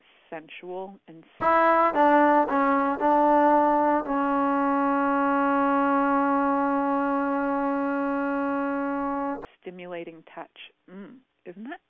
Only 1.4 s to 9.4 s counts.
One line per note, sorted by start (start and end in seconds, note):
1.40 1.94 E4
1.94 2.47 D4
2.49 2.99 C#4
2.99 4.04 D4
4.04 9.40 C#4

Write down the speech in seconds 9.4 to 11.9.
stimulating touch. Mm, isn't that?